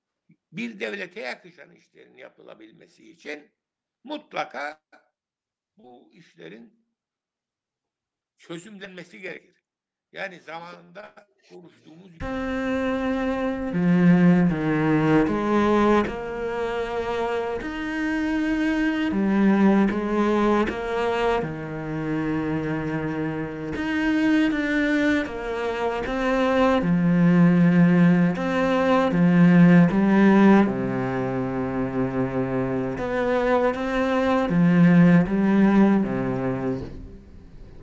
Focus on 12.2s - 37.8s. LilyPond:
\new Staff \with { instrumentName = "cello" } { \time 4/4 \tempo 4 = 78 c'2 f4 dis4 | gis4 ais2 dis'4~ | dis'4 g4 gis4 ais4 | dis2. dis'4 |
d'4 ais4 c'4 f4~ | f4 c'4 f4 g4 | c2. b4 | c'4 f4 g4 c4 | }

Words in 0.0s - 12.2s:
bir devlete yakışan işlerin yapılabilmesi için mutlaka bu işlerin çözümlenmesi gerekir. Yani zamanında konuştuğumuz